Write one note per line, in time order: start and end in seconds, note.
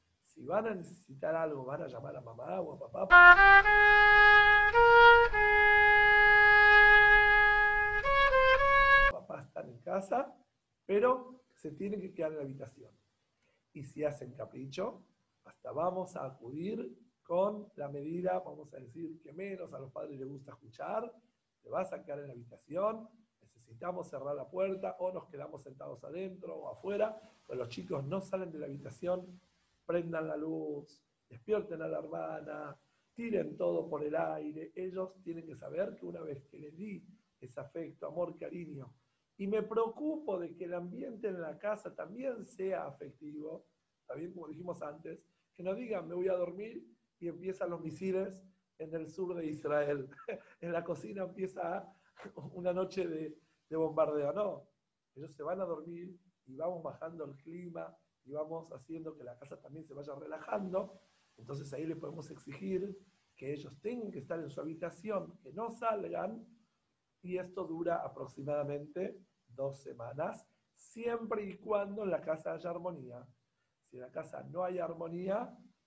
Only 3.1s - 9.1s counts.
3.10 3.35 F4
3.35 3.62 G4
3.64 4.73 G#4
4.73 5.27 A#4
5.32 8.03 G#4
8.03 8.30 C#5
8.30 8.57 C5
8.57 9.11 C#5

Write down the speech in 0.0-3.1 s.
Si van a necesitar algo, van a llamar a mamá o a papá,